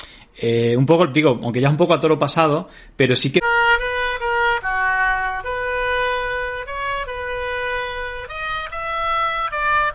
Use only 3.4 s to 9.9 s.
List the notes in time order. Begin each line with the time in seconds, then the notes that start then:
3.40 A#4
3.78 B4
4.19 A#4
4.62 F#4
5.43 B4
6.66 C#5
7.06 B4
8.28 D#5
8.71 E5
9.51 D5